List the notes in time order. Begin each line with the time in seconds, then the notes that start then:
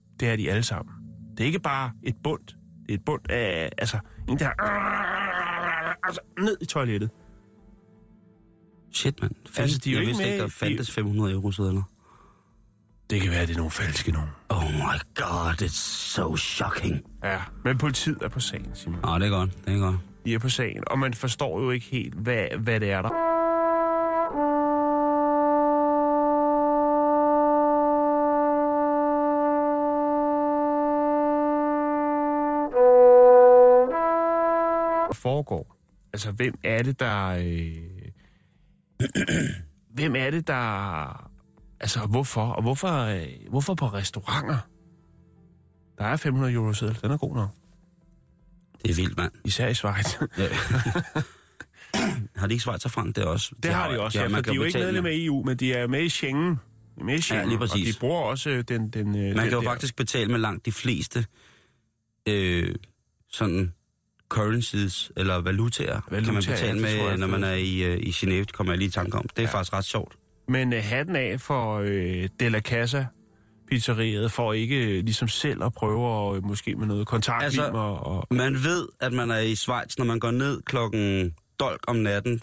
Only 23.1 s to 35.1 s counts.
23.10 E4
24.32 D4
32.72 B3
33.89 E4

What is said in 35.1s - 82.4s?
foregår. Altså, hvem er det, der... Øh... hvem er det, der... Altså, hvorfor? Og hvorfor, øh... hvorfor på restauranter? Der er 500 euro seddel. Den er god nok. Det er vildt, mand. Især i Schweiz. Ja. har de ikke Schweizerfrank der også? Det har de også, ja, for man de er jo ikke medlem med. af EU, men de er med i Schengen. De er med i Schengen, lige præcis. Og de bruger også øh, den... den øh, Man den kan jo der- faktisk betale med langt de fleste øh, sådan currencies eller valutaer, Valutaer, kan man ja, betale tror med, jeg når man er i, øh, i Genève. Kommer jeg lige i tanke om. Det er ja. faktisk ret sjovt. Men øh, hatten af for øh, De La Casa pizzeriet for ikke øh, ligesom selv at prøve at, øh, måske med noget kontaktlim altså, og, og... Man ved, at man er i Schweiz, når man går ned klokken dolk om natten